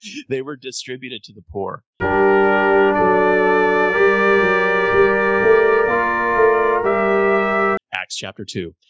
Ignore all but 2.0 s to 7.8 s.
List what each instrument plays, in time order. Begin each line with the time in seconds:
2.00 tuba G3, trombone D4, horn G4, trumpet A#4
2.94 tuba F#3, horn A4, trumpet D5
3.92 tuba G3, trombone G4, horn A#4
4.41 tuba F#3
4.92 tuba G3
5.42 tuba A3
5.87 tuba A#3, trombone F4
6.35 tuba A3
6.83 tuba G3, trombone G4, trumpet E5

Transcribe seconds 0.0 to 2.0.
They were distributed to the poor.